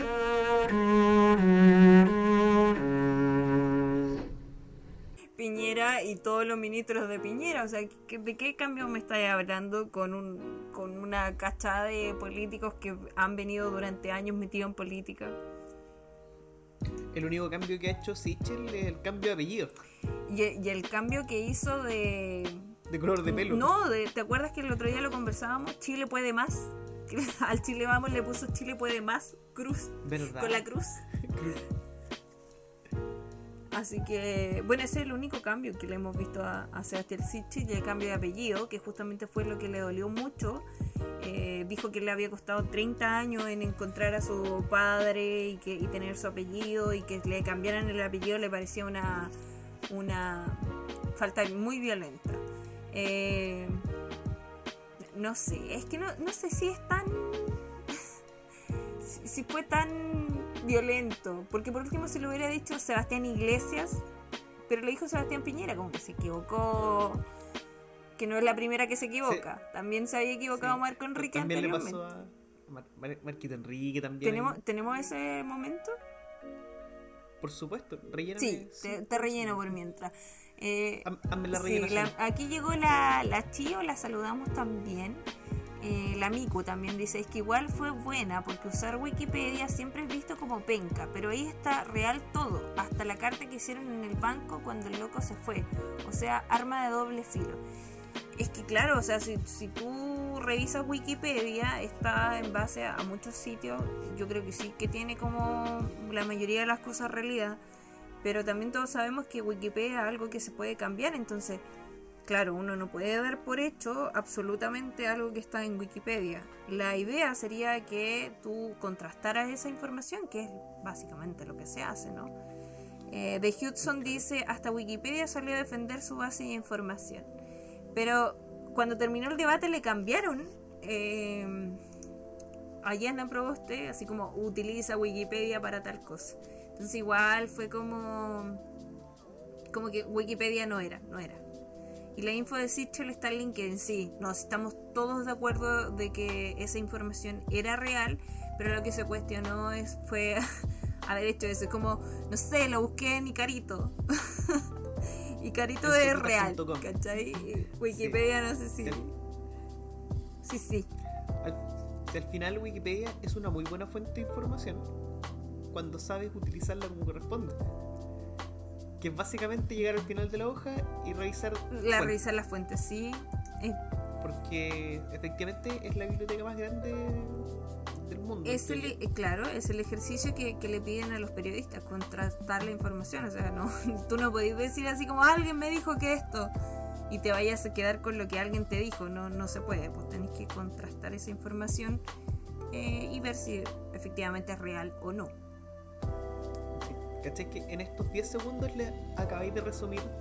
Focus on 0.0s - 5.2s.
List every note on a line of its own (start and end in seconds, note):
0.00 0.69 A#3
0.70 1.37 G#3
1.37 2.06 F#3
2.06 2.75 G#3
2.77 4.15 C#3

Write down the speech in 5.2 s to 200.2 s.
Piñera y todos los ministros de Piñera. O sea, ¿qué- ¿de qué cambio me estáis hablando con, un, con una cachada de políticos que han venido durante años metidos en política? el único cambio que ha hecho Sichel es el cambio de apellido, Y, y el cambio que hizo de... de color de pelo. No, de- ¿te acuerdas que el otro día lo conversábamos? Chile puede más. Al Chile Vamos le puso Chile puede más cruz. ¿Verdad? Con la cruz. Así que, bueno, ese es el único cambio que le hemos visto a, a Sebastián Sichel y el cambio de apellido, que justamente fue lo que le dolió mucho. Eh, dijo que le había costado 30 años en encontrar a su padre y, que, y tener su apellido y que le cambiaran el apellido le parecía una, una falta muy violenta. Eh, no sé, es que no, no sé si es tan si, si fue tan violento. Porque por último se lo hubiera dicho Sebastián Iglesias, pero le dijo Sebastián Piñera, como que se equivocó. Que no es la primera que se equivoca. También se había equivocado Sí. Marco Enrique También le anteriormente. pasó a Mar- Mar- Marquito Enrique también. ¿Tenemos, ¿Tenemos ese momento? Por supuesto, rellena. Sí, te, te relleno por mientras. Eh, la sí, la- aquí llegó la, la Chio, la saludamos también. Eh, la Miku también dice, es que igual fue buena porque usar Wikipedia siempre es visto como penca, pero ahí está real todo, hasta la carta que hicieron en el banco cuando el loco se fue. O sea, arma de doble filo. Es que claro, o sea, si, si tú revisas Wikipedia, está en base a, muchos sitios, yo creo que sí que tiene como la mayoría de las cosas realidad, pero también todos sabemos que Wikipedia es algo que se puede cambiar, entonces, claro, uno no puede dar por hecho absolutamente algo que está en Wikipedia. La idea sería que tú contrastaras esa información, que es básicamente lo que se hace, ¿no? Eh, The Hudson dice, hasta Wikipedia salió a defender su base de información. Pero cuando terminó el debate le cambiaron eh, a Yana Proboste, así como utiliza Wikipedia para tal cosa. Entonces igual fue como como que Wikipedia no era, no era. Y la info de Sichel está en LinkedIn, sí, nos estamos todos de acuerdo de que esa información era real, pero lo que se cuestionó es fue haber hecho eso. Es como, no sé, lo busqué en Icarito. Icarito En es real. ¿cachai? Y Wikipedia no sé si... Sí. Sí, sí. Al, si al final Wikipedia es una muy buena fuente de información cuando sabes utilizarla como corresponde. Que es básicamente llegar al final de la hoja y revisar. La revisar las fuentes, sí. Eh, Porque efectivamente es la biblioteca más grande del mundo. Es el, eh, claro, es el ejercicio que, que le piden a los periodistas, contrastar la información. O sea, no, tú no podés decir así como alguien me dijo que esto y te vayas a quedar con lo que alguien te dijo. No, no se puede, pues tenés que contrastar esa información eh, y ver si efectivamente es real o no. sí. ¿Cachai? Que en estos 10 segundos le acabáis de resumir